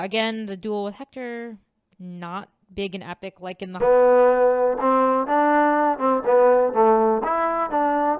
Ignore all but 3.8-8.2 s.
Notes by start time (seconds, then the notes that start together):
3.80 B3
4.80 C4
5.26 D4
5.98 C4
6.25 B3
6.73 A3
7.24 E4
7.70 D4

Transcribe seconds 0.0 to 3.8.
again, the duel with Hector, not big and epic like in the